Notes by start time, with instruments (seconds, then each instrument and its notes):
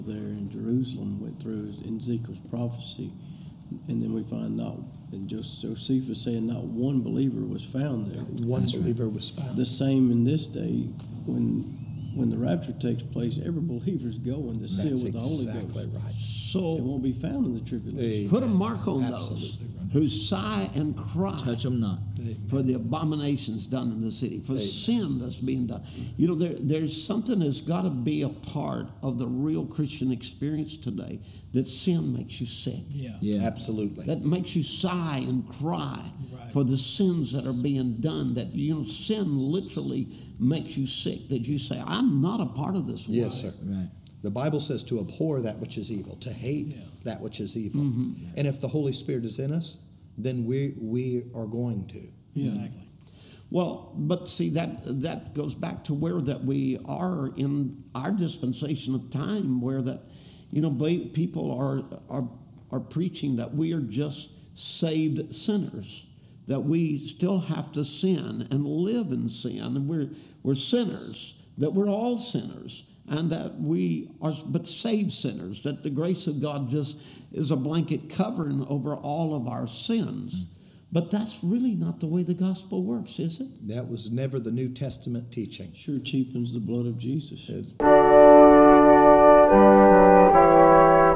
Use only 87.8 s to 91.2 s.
87.80 bassoon D3, trombone D4, flute F#4 D5
89.47 bassoon G3, flute G4 B4
89.89 bassoon F#3
90.32 bassoon E3, trombone E4, flute C#5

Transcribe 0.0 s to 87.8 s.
there in Jerusalem went through in Ezekiel's prophecy, and then we find not, and Josephus saying not one believer was found there. One That's right. believer was found. The same in this day, when when the rapture takes place, every believer is going to seal That's with the Holy exactly Ghost. right. It So won't be found in the tribulation. put a mark on those right. who sigh and cry Touch them not. for the abominations done in the city, for the sin that's being done. You know, there, there's something that's got to be a part of the real Christian experience today that sin makes you sick. Yeah. Yeah. Absolutely. That makes you sigh and cry Right. for the sins that are being done. That, you know, sin literally makes you sick. That you say, I'm not a part of this world. Yes, sir. Right. The Bible says to abhor that which is evil, to hate Yeah. that which is evil. Mm-hmm. And if the Holy Spirit is in us, then we we are going to. Exactly. Well, but see that that goes back to where that we are in our dispensation of time, where that you know people are are are preaching that we are just saved sinners, that we still have to sin and live in sin, and we're we're sinners, that we're all sinners. And that we are but saved sinners, that the grace of God just is a blanket covering over all of our sins. But that's really not the way the gospel works, is it? That was never the New Testament teaching. Sure cheapens the blood of Jesus. It-